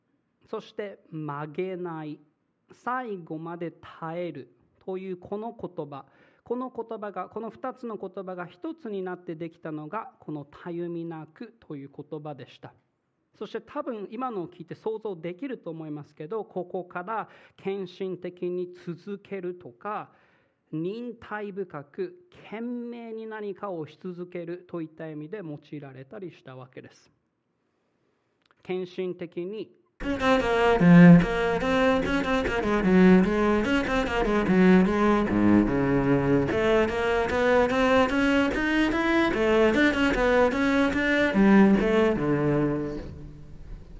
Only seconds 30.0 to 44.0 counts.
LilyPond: \new Staff \with { instrumentName = "cello" } { \time 4/4 \tempo 4 = 148 cis'8 c'8 ais4 f4 ais4 | c'4 cis'8 c'8 ais8 gis8 fis4 | gis4 cis'8 c'8 ais8 gis8 fis4 | gis4 gis,4 cis2 |
a4 ais4 b4 c'4 | cis'4 dis'4 e'4 a4 | d'8 cis'8 b4 cis'4 d'4 | g4 a4 d2 | }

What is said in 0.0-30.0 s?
そして曲げない最後まで耐えるというこの言葉。この言葉がこの2つの言葉が一つになってできたのがこの「たゆみなく」という言葉でした。そして多分今のを聞いて想像できると思いますけどここから献身的に続けるとか忍耐深く懸命に何かをし続けるといった意味で用いられたりしたわけです。献身的に